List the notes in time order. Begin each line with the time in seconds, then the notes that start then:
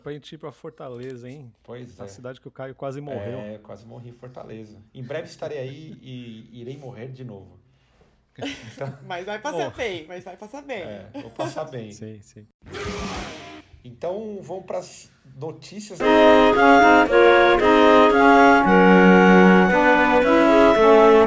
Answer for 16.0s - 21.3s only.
16.00 C4 D#4 G#4 D#5
16.55 C#4 F5
16.80 C4 D#4
17.06 A#3 F4 A#4 C#5
17.57 C4 D#4 G#4 D#5
18.10 C#4 F5
18.64 F#3 A#4 F#5
19.67 B3 D4 B4
20.22 C#4 E4 E5
20.48 G#4
20.75 A3 C#4 A4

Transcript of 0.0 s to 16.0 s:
pra gente ir pra Fortaleza, hein? Pois A é. cidade que o Caio quase morreu. É, quase morri em Fortaleza. Em breve estarei aí e irei morrer de novo. Mas vai passar Oh. bem, mas vai passar bem. É, vou passar bem. Sim, sim. Então vamos para as notícias